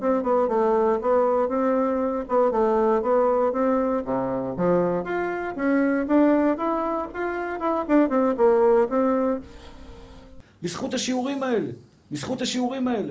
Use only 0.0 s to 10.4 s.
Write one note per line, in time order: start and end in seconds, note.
0.00 0.22 C4
0.22 0.48 B3
0.48 0.99 A3
1.01 1.48 B3
1.48 2.24 C4
2.28 2.51 B3
2.51 3.02 A3
3.02 3.52 B3
3.52 4.03 C4
4.04 4.55 C3
4.56 5.04 F3
5.04 5.54 F4
5.55 6.06 C#4
6.07 6.57 D4
6.57 7.08 E4
7.13 7.59 F4
7.59 7.85 E4
7.87 8.09 D4
8.09 8.34 C4
8.37 8.88 A#3
8.89 9.40 C4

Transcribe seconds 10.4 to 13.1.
בזכות השיעורים האלה, בזכות השיעורים האלה.